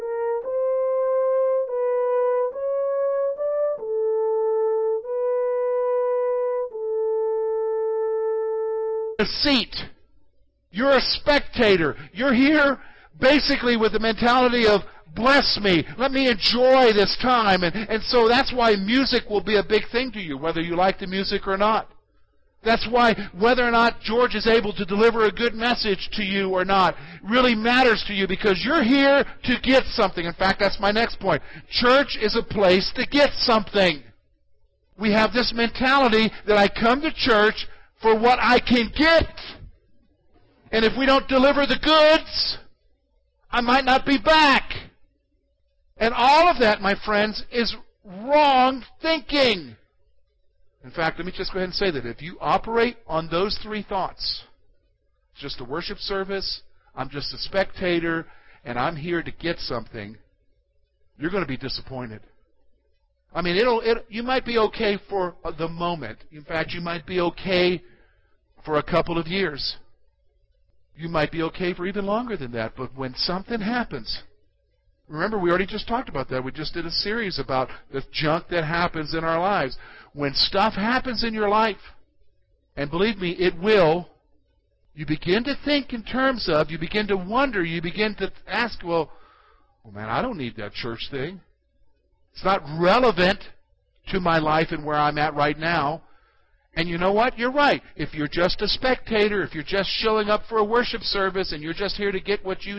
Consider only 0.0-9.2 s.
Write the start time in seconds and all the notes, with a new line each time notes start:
0.00 A#4
0.44 C5
1.68 B4
2.52 C#5
3.36 D5
3.78 A4
5.03 B4
6.71 A4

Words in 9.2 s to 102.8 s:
a seat. You're a spectator. You're here basically with the mentality of, bless me, let me enjoy this time. And, and so that's why music will be a big thing to you, whether you like the music or not. That's why whether or not George is able to deliver a good message to you or not really matters to you because you're here to get something. In fact, that's my next point. Church is a place to get something. We have this mentality that I come to church for what I can get. And if we don't deliver the goods, I might not be back. And all of that, my friends, is wrong thinking. In fact, let me just go ahead and say that if you operate on those three thoughts, just a worship service, I'm just a spectator, and I'm here to get something, you're going to be disappointed. I mean, it'll, it, you might be okay for the moment. In fact, you might be okay for a couple of years. You might be okay for even longer than that, but when something happens, remember we already just talked about that. We just did a series about the junk that happens in our lives. When stuff happens in your life, and believe me, it will, you begin to think in terms of, you begin to wonder, you begin to ask, well, well man, I don't need that church thing. It's not relevant to my life and where I'm at right now. And you know what? You're right. If you're just a spectator, if you're just showing up for a worship service and you're just here to get what you